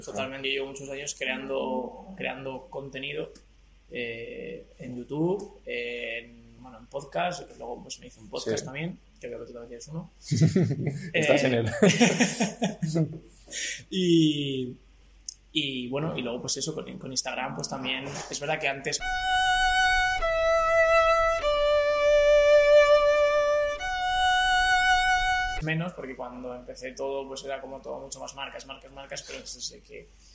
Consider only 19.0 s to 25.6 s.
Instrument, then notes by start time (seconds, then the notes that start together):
violin
19.00 F#5
20.21 E5
21.41 D5
23.78 F#5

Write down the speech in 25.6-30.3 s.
menos, porque cuando empecé todo pues era como todo mucho más marcas, marcas, marcas, pero desde que